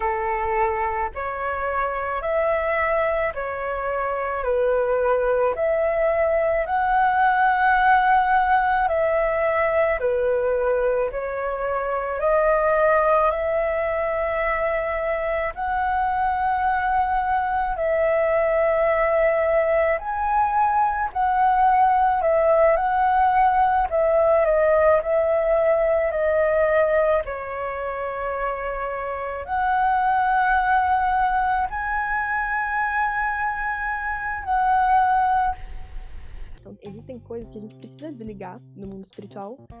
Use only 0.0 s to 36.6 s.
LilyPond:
\new Staff \with { instrumentName = "flute" } { \time 4/4 \tempo 4 = 54 a'4 cis''4 e''4 cis''4 | b'4 e''4 fis''2 | e''4 b'4 cis''4 dis''4 | e''2 fis''2 |
e''2 gis''4 fis''4 | e''8 fis''4 e''8 dis''8 e''4 dis''8~ | dis''8 cis''2 fis''4.~ | fis''8 gis''2~ gis''8 fis''4 | }